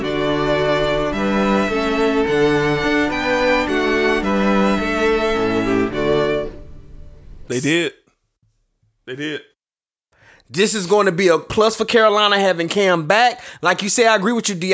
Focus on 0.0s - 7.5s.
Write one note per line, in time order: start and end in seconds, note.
0.00 1.11 D3
0.00 1.71 D4
0.00 1.12 F#4
0.00 1.12 D5
1.11 1.67 G3
1.11 1.69 B4
1.11 2.24 E5
1.68 2.24 A3
1.68 2.27 C#4
1.68 3.08 A4
2.27 2.83 D3
2.27 5.32 D4
2.27 3.11 F#5
2.83 3.10 D4
3.08 3.66 B3
3.08 3.64 B4
3.08 3.67 G5
3.67 4.21 A3
3.67 4.23 F#4
3.67 4.22 F#5
4.21 4.77 G3
4.21 4.79 B4
4.21 5.91 E5
4.79 5.35 A3
4.79 5.63 A4
5.32 5.89 A2
5.32 5.88 C#4
5.64 5.92 G4
5.89 6.45 D3
5.89 6.49 A3
5.89 6.48 F#4
5.89 6.48 D5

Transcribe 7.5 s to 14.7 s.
They did. They did. This is going to be a plus for Carolina having Cam back. Like you say, I agree with you, D.